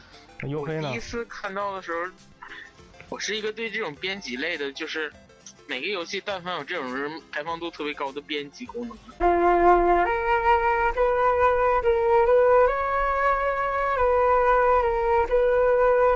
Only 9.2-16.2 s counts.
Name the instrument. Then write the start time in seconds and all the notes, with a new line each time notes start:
flute
9.20 F4
10.05 A#4
10.95 B4
11.82 A#4
12.26 B4
12.67 C#5
13.97 B4
14.82 A#4
15.29 B4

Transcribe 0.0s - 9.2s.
黝黑呢第一？次看到的时候，我是一个对这种编辑类的，就是每个游戏但凡有这种人开放度特别高的编辑功能，